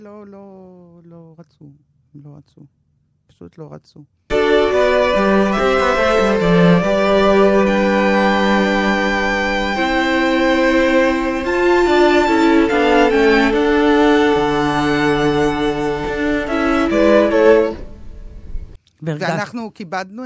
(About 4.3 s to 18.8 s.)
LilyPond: <<
  \new Staff \with { instrumentName = "violin" } { \time 4/4 \tempo 4 = 143 d''2. e''4~ | e''4 d''2. | g''1~ | g''1~ |
g''4 a''2. | f''4 g''4 fis''2~ | fis''1~ | fis''4 e''4 d''4 cis''4 | }
  \new Staff \with { instrumentName = "violin" } { \time 4/4 a'4 b'2 c''4~ | c''2 b'2~ | b'1~ | b'4 c''2.~ |
c''2 d''4 a'4~ | a'1~ | a'1~ | a'2 b'4 a'4 | }
  \new Staff \with { instrumentName = "viola" } { \time 4/4 fis'2 g'2 | a'2 g'2 | d'1~ | d'4 e'2.~ |
e'4 f'2 e'4 | d'4 cis'4 d'2~ | d'1~ | d'4 e'2. | }
  \new Staff \with { instrumentName = "cello" } { \time 4/4 d'4 b4 g4 c'8 b8 | a8 g8 f4 g2~ | g1~ | g4 c'2.~ |
c'4 f'4 d'4 cis'4 | b4 a4 d'2 | d1 | d'4 cis'4 gis4 a4 | }
>>